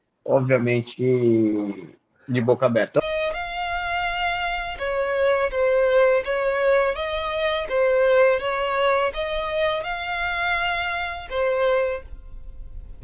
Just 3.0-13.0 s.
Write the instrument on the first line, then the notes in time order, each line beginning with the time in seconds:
violin
3.00 D#5
3.33 F5
4.78 C#5
5.51 C5
6.24 C#5
6.95 D#5
7.69 C5
8.40 C#5
9.13 D#5
9.83 F5
11.30 C5